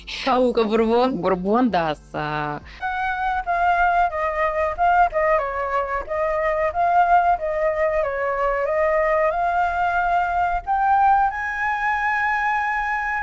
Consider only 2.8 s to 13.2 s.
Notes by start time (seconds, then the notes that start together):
2.80 F#5
3.45 F5
4.10 D#5
4.77 F5
5.12 D#5
5.38 C#5
6.06 D#5
6.72 F5
7.38 D#5
8.03 C#5
8.65 D#5
9.30 F5
10.66 G5
11.30 G#5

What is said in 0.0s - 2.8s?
Каука Бурбон. Бурбон, да, с э,